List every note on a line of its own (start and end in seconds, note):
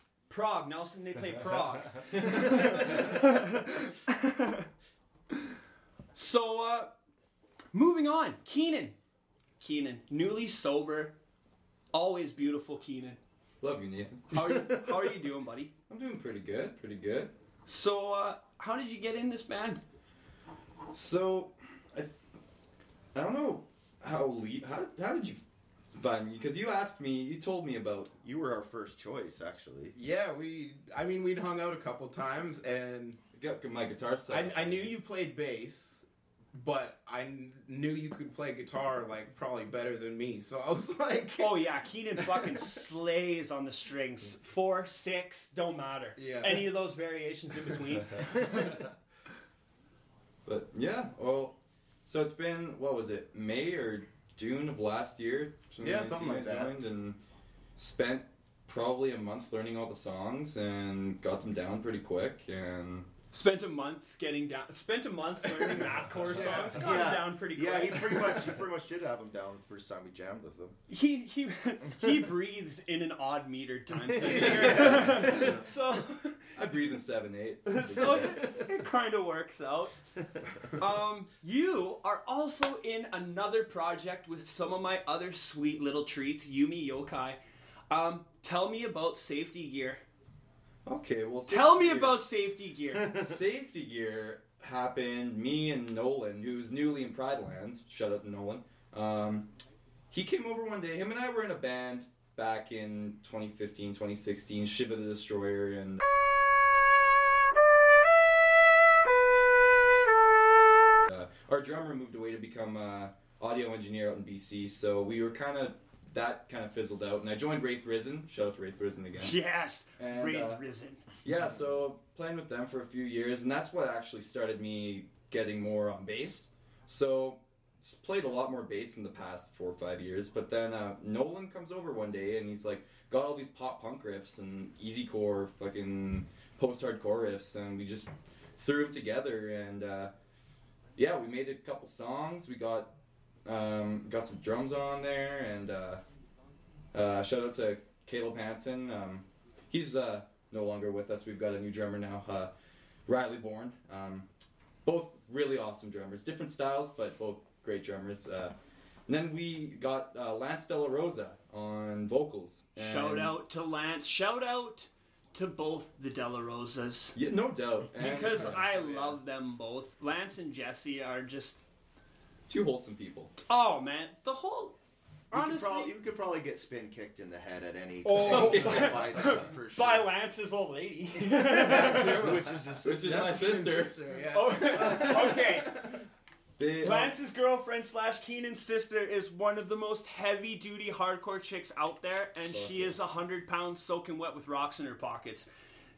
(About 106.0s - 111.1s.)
106.00 107.53 C#5
107.55 108.03 D5
108.03 109.05 E5
109.06 110.06 B4
110.06 111.08 A4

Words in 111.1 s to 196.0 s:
uh, our drummer moved away to become uh, audio engineer out in BC. So we were kind of that kind of fizzled out, and I joined Wraith Risen. Shout out to Wraith Risen again. Yes, And, Wraith uh, Risen. Yeah, so playing with them for a few years, and that's what actually started me getting more on bass. So played a lot more bass in the past four or five years, but then uh, Nolan comes over one day and he's like got all these pop punk riffs and easy core fucking post hardcore riffs, and we just threw them together and uh, yeah, we made a couple songs. We got um, got some drums on there, and uh, uh, shout out to Caleb Hanson. Um, he's uh, no longer with us. We've got a new drummer now, uh, Riley Bourne. Um, both really awesome drummers, different styles, but both great drummers. Uh, and then we got uh, Lance Della Rosa on vocals. Shout out to Lance. Shout out to both the Della Rosas. Yeah, no doubt. And- Because I yeah. love them both. Lance and Jesse are just two wholesome people. oh man, the whole You could, honestly probably, you could probably get spin kicked in the head at any Oh. by for sure. by Lance's old lady. which is his Which is my That's his sister. yeah. Oh, okay. They- Lance's girlfriend slash Keenan's sister is one of the most heavy duty hardcore chicks out there, and she is a hundred pounds soaking wet with rocks in her pockets.